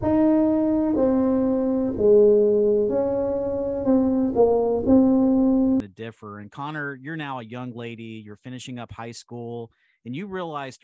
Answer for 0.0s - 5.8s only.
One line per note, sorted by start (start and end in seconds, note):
0.02 0.95 D#4
0.95 1.92 C4
1.97 2.88 G#3
2.88 3.84 C#4
3.84 4.33 C4
4.35 4.83 A#3
4.86 5.80 C4